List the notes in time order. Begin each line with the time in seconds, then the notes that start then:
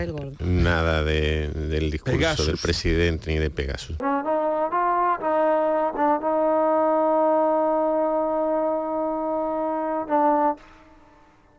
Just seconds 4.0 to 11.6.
4.00 C#4
4.24 D#4
4.71 F4
5.20 D#4
5.96 D4
6.20 D#4
10.08 D4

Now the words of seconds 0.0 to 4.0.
nada del discurso del presidente ni de Pegasus.